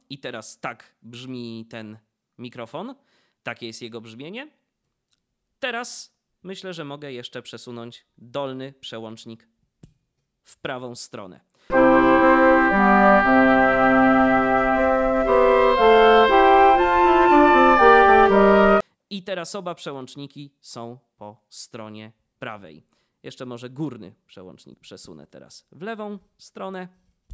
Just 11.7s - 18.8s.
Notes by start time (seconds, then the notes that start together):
11.70 C3 E4 G4 C5
12.19 C4
12.70 G3 B3 D5
13.22 C3 C4 E5
14.74 C4
15.24 B3 G4 C5
15.75 A3 A4 F5
16.28 E4 G4 G5
16.73 F4 A5
16.80 F4
17.04 E4
17.30 D4 D5
17.53 C4
17.78 A#3 G4 G5
18.06 A3
18.28 G3 A#4 D#5